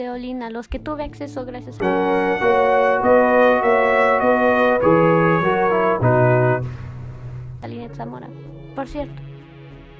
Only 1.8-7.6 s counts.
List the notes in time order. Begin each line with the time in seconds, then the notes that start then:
1.80 F#3 C#4 A#4 F#5
2.40 A#3 F#4 C#5
3.00 B3 B4 D#5
3.61 A#3 C#5 E5
4.20 B3 B4 D#5
4.80 E3 G#4 C#5
5.40 F#3 F#4 A#4
5.70 E4
6.01 B2 D#4 F#4 B4